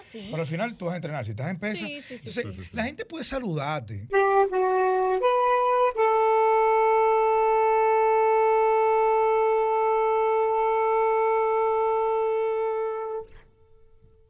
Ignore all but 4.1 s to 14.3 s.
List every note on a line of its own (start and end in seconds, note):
4.10 4.47 G4
4.48 5.20 F#4
5.20 5.93 B4
5.94 13.26 A4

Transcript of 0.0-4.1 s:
Ah, sí. Pero al final tú vas a entrenar. Si estás en. Sí, sí, entonces, sí. La gente puede saludarte.